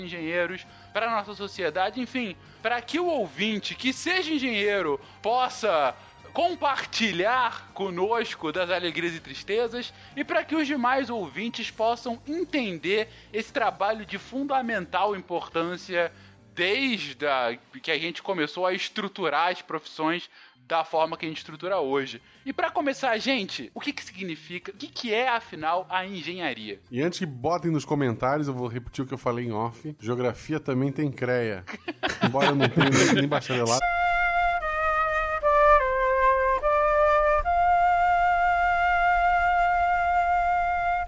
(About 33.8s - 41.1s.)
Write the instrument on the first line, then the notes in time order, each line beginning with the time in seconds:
flute
33.80 F5
34.60 D#5
35.41 D5
35.79 C5
36.61 D5
37.44 F5